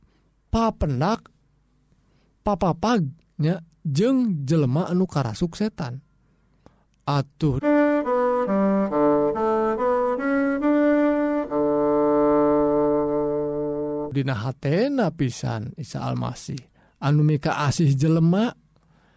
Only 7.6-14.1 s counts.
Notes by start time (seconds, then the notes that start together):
7.61 D4
8.04 B3
8.46 G3
8.89 D3
9.33 A3
9.76 B3
10.17 C#4
10.60 D4
11.49 D3